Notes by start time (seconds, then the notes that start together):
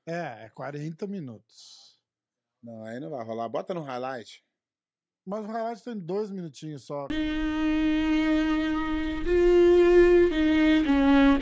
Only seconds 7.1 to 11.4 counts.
7.10 D#4
9.25 F4
10.30 D#4
10.85 C#4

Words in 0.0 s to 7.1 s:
É, é 40 minutos. Não, aí não vai rolar. Bota no highlight. Mas o highlight tem dois minutinhos só.